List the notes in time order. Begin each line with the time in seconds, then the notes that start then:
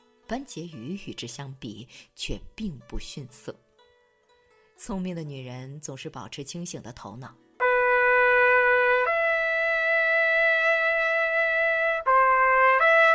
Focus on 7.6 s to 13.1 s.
7.60 B4
9.05 E5
12.06 C5
12.80 E5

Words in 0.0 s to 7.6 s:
班婕妤与之相比却并不逊色。聪明的女人总是保持清醒的头脑，